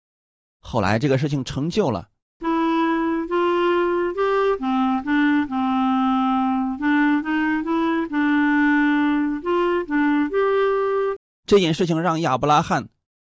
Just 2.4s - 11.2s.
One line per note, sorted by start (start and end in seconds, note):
2.41 3.28 E4
3.28 4.14 F4
4.14 4.58 G4
4.58 5.02 C4
5.03 5.47 D4
5.48 6.79 C4
6.79 7.22 D4
7.22 7.63 D#4
7.63 8.07 E4
8.10 9.41 D4
9.42 9.85 F4
9.86 10.30 D4
10.30 11.17 G4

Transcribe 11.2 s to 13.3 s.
这件事情让亚伯拉罕